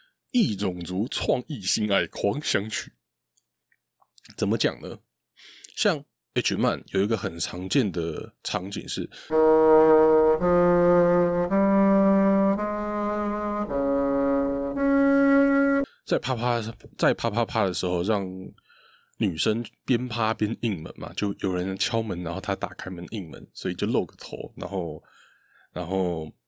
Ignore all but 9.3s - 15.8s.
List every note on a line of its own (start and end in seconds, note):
9.30 10.38 D#3
10.39 11.48 F3
11.49 12.56 G3
12.56 13.65 G#3
13.68 14.74 C#3
14.74 15.84 C#4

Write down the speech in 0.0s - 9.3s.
异种族创意性爱狂想曲。怎么讲呢？像 H 漫有一个很常见的场景是